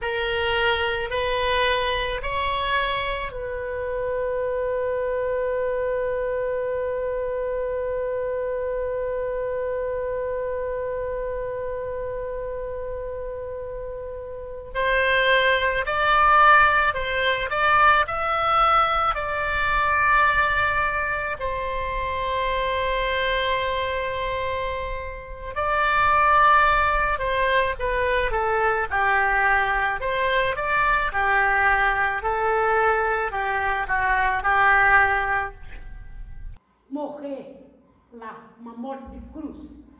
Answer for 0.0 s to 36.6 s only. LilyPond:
\new Staff \with { instrumentName = "oboe" } { \time 4/4 \tempo 4 = 54 ais'4 b'4 cis''4 b'4~ | b'1~ | b'1~ | b'4~ b'16 c''4 d''4 c''8 d''16~ |
d''16 e''4 d''2 c''8.~ | c''2. d''4~ | d''8 c''8 b'8 a'8 g'4 c''8 d''8 | g'4 a'4 g'8 fis'8 g'4 | }